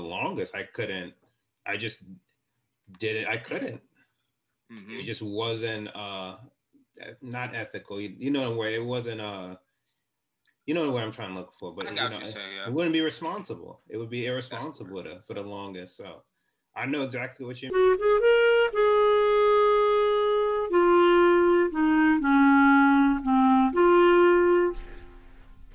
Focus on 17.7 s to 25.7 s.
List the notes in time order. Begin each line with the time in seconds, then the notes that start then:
17.70 F#4
17.98 G#4
18.20 A#4
18.72 G#4
20.70 F4
21.70 D#4
22.19 C#4
23.22 C4
23.72 F4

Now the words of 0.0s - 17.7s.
longest, I couldn't. I just did it. I couldn't. Mhm. It just wasn't uh not ethical. You, you know where it wasn't uh you know what I'm trying to look for, but I you know, you it, yeah. it wouldn't be responsible. It would be irresponsible to, for the longest. So I know exactly what you